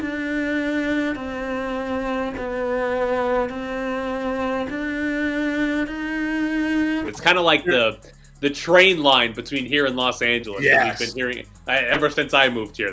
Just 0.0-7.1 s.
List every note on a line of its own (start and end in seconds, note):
0.00 1.15 D4
1.15 2.33 C4
2.37 3.49 B3
3.49 4.66 C4
4.69 5.87 D4
5.87 7.04 D#4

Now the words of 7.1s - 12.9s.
It's kind of like the the train line between here and Los Angeles. Yes. That we've been hearing I, ever since I moved here.